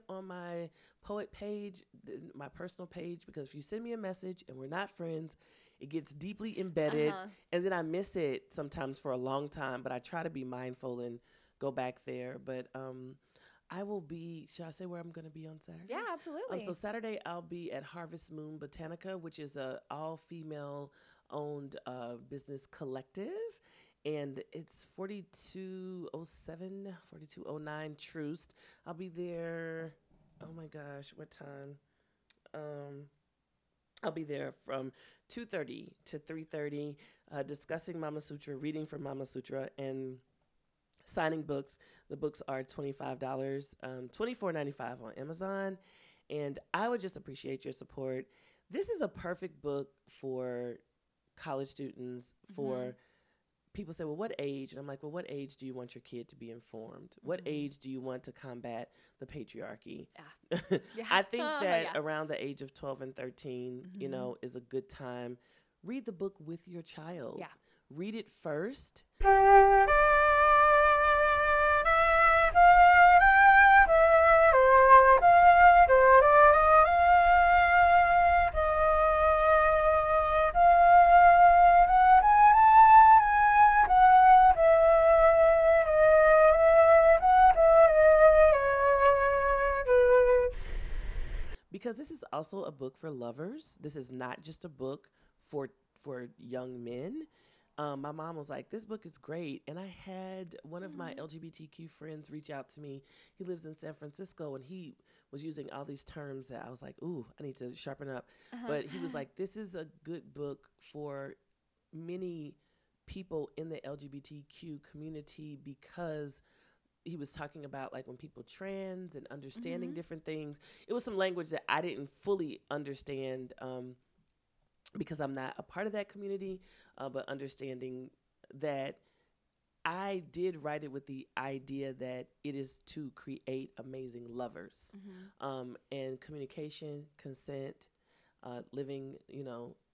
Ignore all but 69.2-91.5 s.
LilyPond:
\new Staff \with { instrumentName = "flute" } { \time 4/4 \tempo 4 = 90 g'4 d''2. | e''4 f''4 g''4 e''4 | c''4 f''4 c''8 d''8 dis''8 f''8~ | f''2 dis''2~ |
dis''4 f''2 fis''8 gis''8 | a''4 gis''4 fis''4 e''4~ | e''4 dis''4 e''4 fis''8 e''8 | dis''4 cis''2 b'4 | }